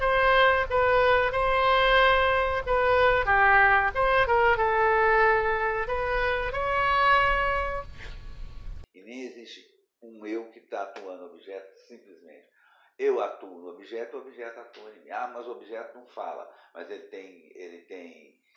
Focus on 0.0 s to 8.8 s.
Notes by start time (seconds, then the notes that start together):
0.00 C5
0.70 B4
1.32 C5
2.66 B4
3.25 G4
3.95 C5
4.27 A#4
4.57 A4
5.87 B4
6.52 C#5